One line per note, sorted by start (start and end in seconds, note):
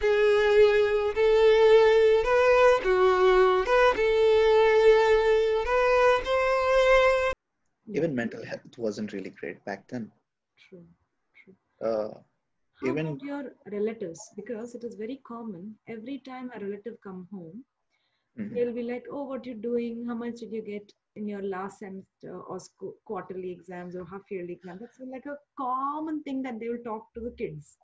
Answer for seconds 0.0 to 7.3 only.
0.01 1.14 G#4
1.14 2.24 A4
2.24 2.80 B4
2.84 3.66 F#4
3.66 3.94 B4
3.95 5.65 A4
5.65 6.21 B4
6.24 7.33 C5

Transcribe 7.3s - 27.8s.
Even mental health wasn't really great back then. True. True. Uh, How Even- about your relatives? Because it is very common. Every time a relative come home, mhm. they'll be like, "Oh, what you doing? How much did you get in your last semester or sco- quarterly exams or half yearly exam?" That's like a common thing that they will talk to the kids.